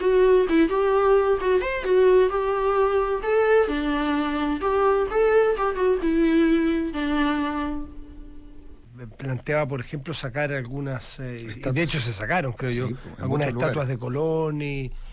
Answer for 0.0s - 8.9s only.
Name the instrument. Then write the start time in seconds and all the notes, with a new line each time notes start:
viola
0.00 F#4
0.49 E4
0.69 G4
1.40 F#4
1.61 C5
1.84 F#4
2.29 G4
3.22 A4
3.68 D4
4.60 G4
5.10 A4
5.57 G4
5.75 F#4
6.01 E4
6.93 D4